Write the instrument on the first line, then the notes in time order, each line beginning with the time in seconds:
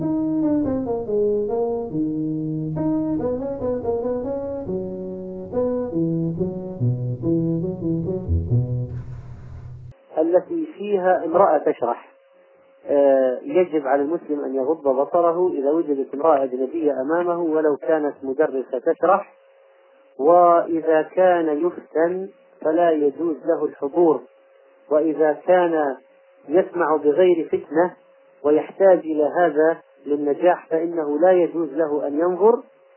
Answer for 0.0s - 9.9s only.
tuba
0.00 D#4
0.42 D4
0.65 C4
0.85 A#3
1.06 G#3
1.48 A#3
1.90 D#3
2.76 D#4
3.19 B3
3.39 C#4
3.60 B3
3.83 A#3
4.02 B3
4.23 C#4
4.66 F#3
5.53 B3
5.91 E3
6.38 F#3
6.79 B2
7.22 E3
7.61 F#3
7.81 E3
8.05 F#3
8.25 E2
8.49 B2